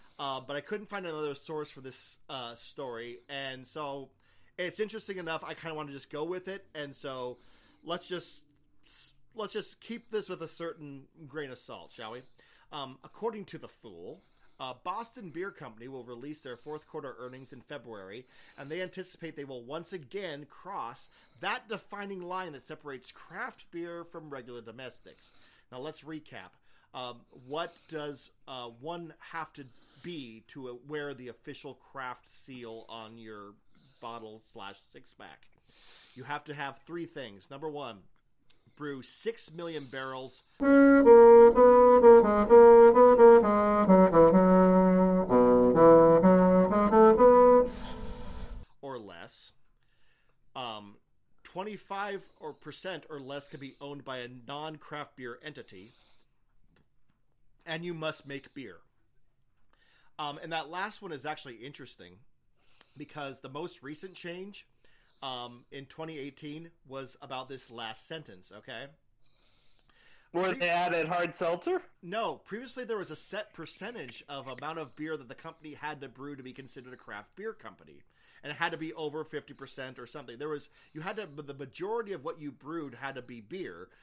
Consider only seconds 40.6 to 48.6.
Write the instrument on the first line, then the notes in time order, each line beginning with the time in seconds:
bassoon
40.60 C#4
41.04 A#3
41.54 B3
42.01 A#3
42.22 G#3
42.48 A#3
42.92 B3
43.17 A#3
43.41 G#3
43.86 F#3
44.11 E3
44.31 F#3
45.28 B2
45.73 E3
46.21 F#3
46.69 G#3
46.89 A3
47.16 B3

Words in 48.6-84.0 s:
or less. Um, 25 or percent or less can be owned by a non-craft beer entity and you must make beer. Um, and that last one is actually interesting because the most recent change um, in 2018 was about this last sentence okay where they added hard seltzer? No, previously there was a set percentage of amount of beer that the company had to brew to be considered a craft beer company, and it had to be over fifty percent or something. There was you had to the majority of what you brewed had to be beer